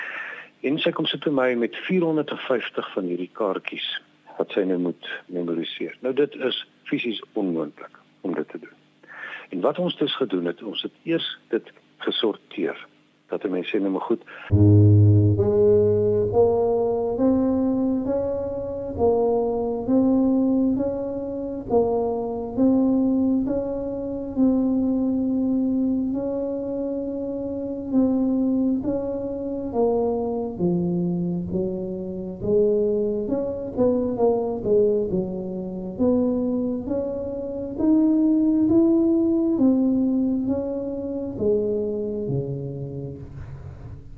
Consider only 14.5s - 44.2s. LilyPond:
\new Staff \with { instrumentName = "tuba" } { \time 4/4 \tempo 4 = 67 gis,4 gis4 ais4 c'4 | cis'4 ais4 c'4 cis'4 | ais4 c'4 cis'4 c'4~ | c'4 cis'2 c'4 |
cis'4 ais4 f4 fis4 | gis4 cis'8 b8 ais8 gis8 fis4 | b4 cis'4 dis'4 e'4 | c'4 cis'4 gis4 cis4 | }